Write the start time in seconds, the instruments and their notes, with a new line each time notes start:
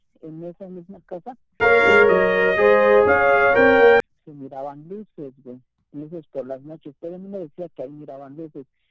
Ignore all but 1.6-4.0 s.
1.60 tuba A#3, trombone A#4, horn C#5, trumpet F5
1.87 tuba G#3
2.08 tuba F#3, trumpet D#5
2.56 tuba G#3, trombone G#4, horn C5
3.05 tuba C#4, horn C#5, trumpet F5
3.53 tuba C4, trombone A#4, trumpet G5
3.78 tuba A#3